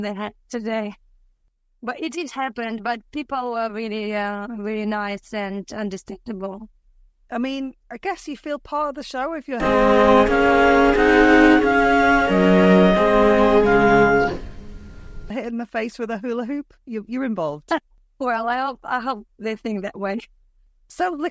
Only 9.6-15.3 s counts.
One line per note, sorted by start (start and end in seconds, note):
9.60 10.27 G#3
9.60 10.27 C4
9.60 12.26 G#4
9.60 10.27 D#5
10.27 10.94 A#3
10.27 10.94 C#4
10.27 10.95 F5
10.94 11.61 C4
10.94 11.59 D#4
10.94 11.62 F#5
11.59 12.92 C#4
11.59 12.29 C#4
11.59 12.30 F5
12.26 12.95 F#3
12.26 12.92 A#4
12.26 13.63 D#5
12.95 13.63 G#3
12.95 13.60 C4
12.95 14.29 G#4
13.60 14.29 C#3
13.60 14.27 G#3
13.60 14.30 F5